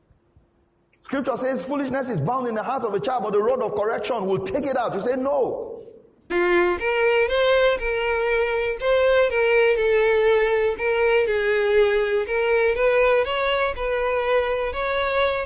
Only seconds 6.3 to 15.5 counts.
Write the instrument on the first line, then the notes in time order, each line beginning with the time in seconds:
violin
6.30 F4
6.79 A#4
7.28 C5
7.78 A#4
8.80 C5
9.30 A#4
9.76 A4
10.78 A#4
11.26 G#4
12.26 A#4
12.75 B4
13.24 C#5
13.75 B4
14.73 C#5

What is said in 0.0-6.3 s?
Scripture says foolishness is bound in the heart of a child, but the rod of correction will take it out. You say, no.